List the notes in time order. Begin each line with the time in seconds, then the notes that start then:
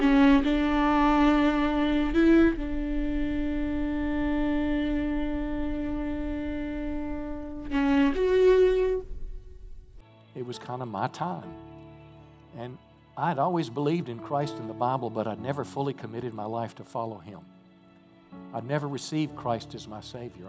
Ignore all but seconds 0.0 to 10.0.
0.00 C#4
0.43 D4
2.13 E4
2.56 D4
7.70 C#4
8.14 F#4